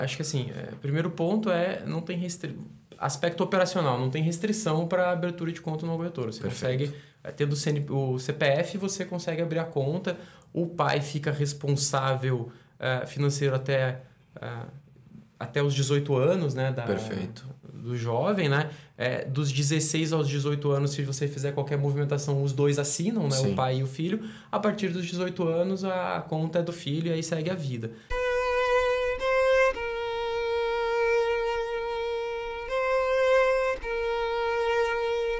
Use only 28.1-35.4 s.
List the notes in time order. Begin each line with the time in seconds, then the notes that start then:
28.10 B4
29.19 C5
29.74 A#4
32.68 C5
33.82 A#4